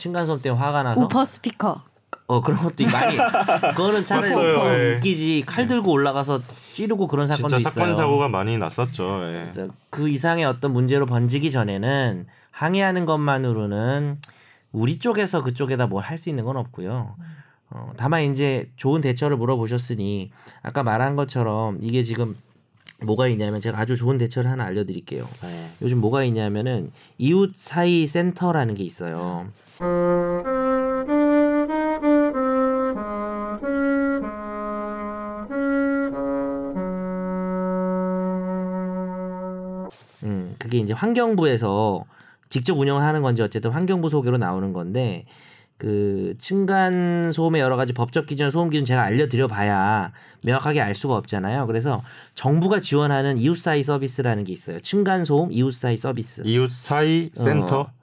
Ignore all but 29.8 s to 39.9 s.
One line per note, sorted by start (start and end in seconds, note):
29.80 30.43 F3
30.43 31.06 C4
31.06 31.68 D4
31.68 31.99 D#4
32.01 32.32 D4
32.33 32.94 C4
32.94 33.57 G#3
33.61 34.20 C#4
34.20 35.47 G#3
35.48 36.10 C#4
36.10 36.74 C#3
36.74 39.89 F#3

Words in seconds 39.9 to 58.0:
음, 그게 이제 환경부에서 직접 운영하는 건지 어쨌든 환경부 소개로 나오는 건데 그 층간 소음의 여러 가지 법적 기준, 소음 기준 제가 알려드려 봐야 명확하게 알 수가 없잖아요. 그래서 정부가 지원하는 이웃 사이 서비스라는 게 있어요. 층간 소음 이웃 사이 서비스. 이웃 사이 센터.